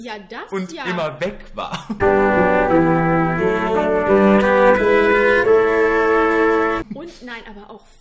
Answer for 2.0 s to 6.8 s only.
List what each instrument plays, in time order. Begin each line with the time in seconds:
2.00 tuba G3, cello B3, trumpet D4, flute G4
2.36 tuba F#3
2.69 tuba E3, trumpet E4
3.36 tuba F#3, cello A3, flute A4
3.75 trumpet D4
4.06 tuba G3, cello G3, flute B4
4.41 cello B3, trumpet G4
4.74 tuba G#3, cello E4, trumpet B4
5.12 cello F4
5.43 tuba A3, cello E4, trumpet A4, flute C#5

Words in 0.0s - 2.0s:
Ja, das und ja. immer weg war.